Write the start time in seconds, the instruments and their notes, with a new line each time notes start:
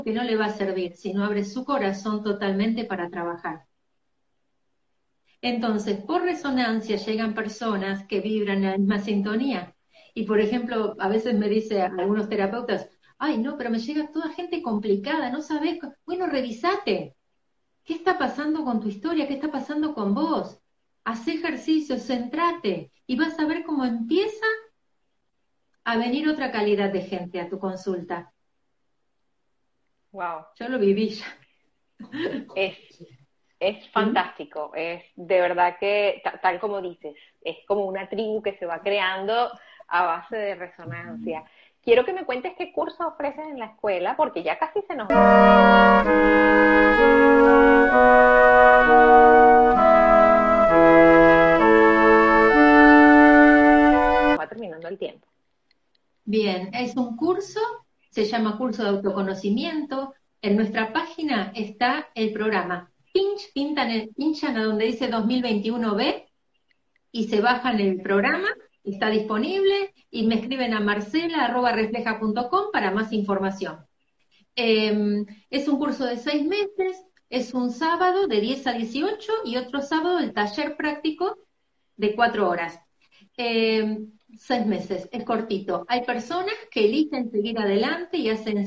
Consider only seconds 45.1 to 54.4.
45.10 bassoon G3, clarinet A#3, oboe A#4, flute D#5
45.57 flute C#5
46.02 bassoon G#3, clarinet D#4, oboe G#4, flute B4
46.95 bassoon A#3, clarinet C#4, flute C#5
47.44 oboe F#4
47.89 clarinet B3, bassoon B3, flute D#5
48.84 bassoon D#3, flute F#5
49.74 bassoon G#3, oboe E4, flute E5
50.67 bassoon E3, clarinet E4, oboe G#4
51.58 bassoon A3, oboe A4, flute C#5
52.48 clarinet D4, bassoon D4, flute F#5
53.91 oboe B4